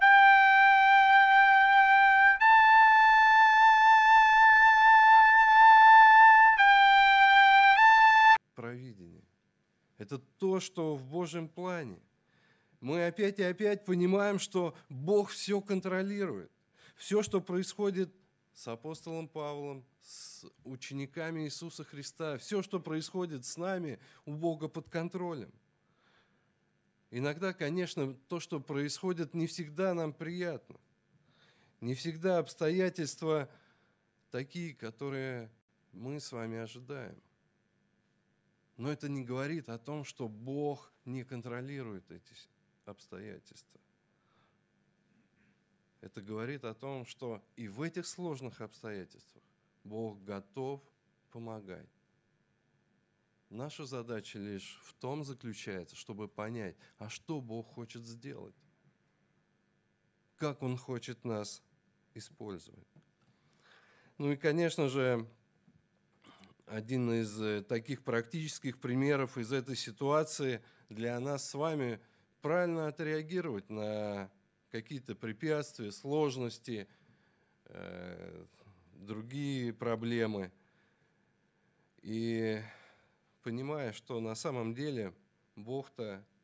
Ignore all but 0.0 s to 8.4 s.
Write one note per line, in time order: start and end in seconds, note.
0.00 2.39 G5
2.39 6.57 A5
6.57 7.76 G5
7.76 8.36 A5